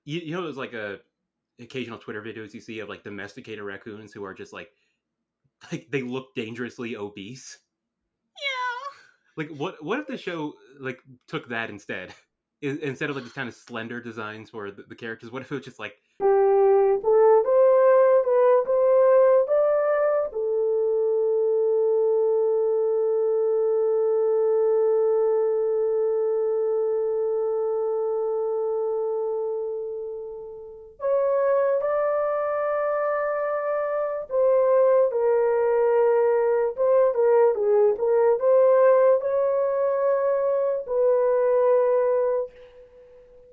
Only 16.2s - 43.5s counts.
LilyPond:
\new Staff \with { instrumentName = "horn" } { \time 4/4 \tempo 4 = 73 g'4 a'8 c''4 b'8 c''4 | d''4 a'2.~ | a'1~ | a'1~ |
a'2 cis''4 d''4~ | d''2 c''4 ais'4~ | ais'4 c''8 ais'8 gis'8 ais'8 c''4 | cis''2 b'2 | }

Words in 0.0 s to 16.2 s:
you, you know there's like a occasional twitter videos you see of like domesticated raccoons who are just like like they look dangerously obese Yeah. like what what if the show like took that instead Instead of like these kind of slender designs for the, the characters what if it was just like